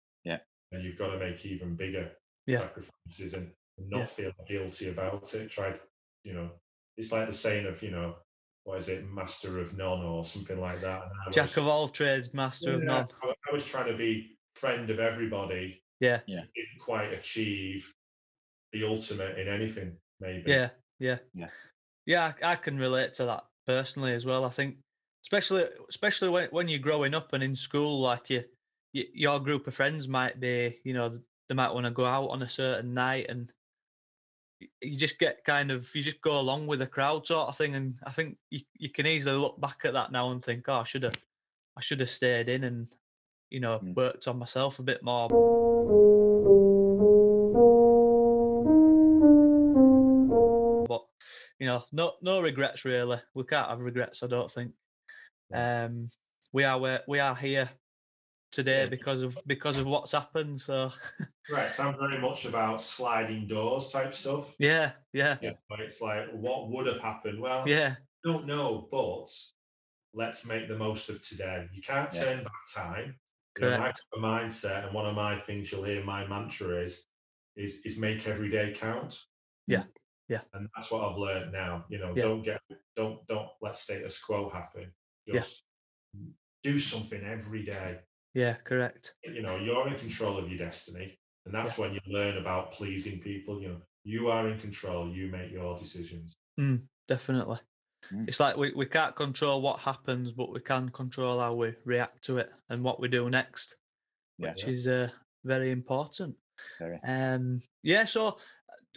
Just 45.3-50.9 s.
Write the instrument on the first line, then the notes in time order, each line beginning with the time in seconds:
tuba
45.30 A#3
45.87 G#3
46.44 G3
46.97 G#3
47.54 A#3
48.64 D#4
49.20 D4
49.73 C4
50.31 A#3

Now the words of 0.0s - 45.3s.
Yeah. then you've got to make even bigger Yeah. sacrifices and not Yeah. feel guilty about it. Try, you know, it's like the saying of, you know, what is it, master of none or something like that. Jack was- of all trades, master of none. I, I was trying to be friend of everybody. Yeah. Yeah. Didn't quite achieve the ultimate in anything, maybe. Yeah, yeah, Yeah. Yeah. I, I can relate to that personally as well. I think, especially especially when when you're growing up and in school, like you, you your group of friends might be, you know, they might want to go out on a certain night, and you just get kind of you just go along with the crowd sort of thing. And I think you you can easily look back at that now and think, oh, I should have I should have stayed in and you know Mm. worked on myself a bit more.